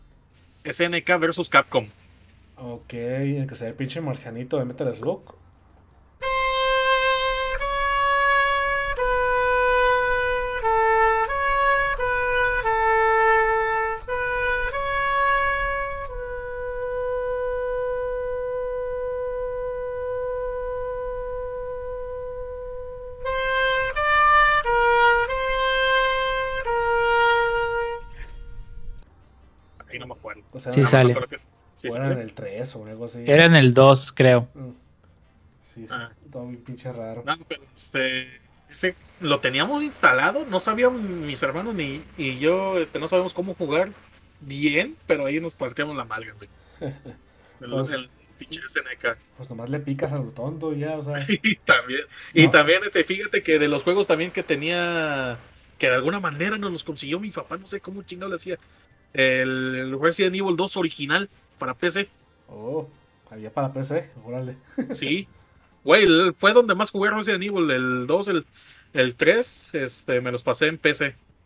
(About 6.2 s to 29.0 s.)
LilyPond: \new Staff \with { instrumentName = "oboe" } { \time 4/4 \tempo 4 = 88 c''2 cis''2 | b'2~ b'8 a'4 cis''8~ | cis''8 b'4 a'2 b'8~ | b'8 cis''2 b'4.~ |
b'1~ | b'1~ | b'4 c''4 d''4 ais'4 | c''2 ais'2 | }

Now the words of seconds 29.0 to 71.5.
Ahí no me acuerdo. O sea, Sí, No, sale. que- sí o era en sale. el 3 o algo así. Era en el 2, creo. Mm. Sí, sí, Ah. todo bien pinche raro. No, pero este, ese lo teníamos instalado, no sabían mis hermanos ni y yo, este, no sabemos cómo jugar bien, pero ahí nos partíamos la malga, güey. El, Pues- el pinche SNK. Pues nomás le picas a lo tonto ya, o sea. Y también, y también, este, fíjate que de los juegos también que tenía, que de alguna manera nos los consiguió mi papá, no sé cómo chingado le hacía. El, el Resident Evil 2 original para PC, Oh, había para PC, órale. sí. Güey, fue donde más jugué Resident Evil, el 2, el, el 3, este, me los pasé en PC.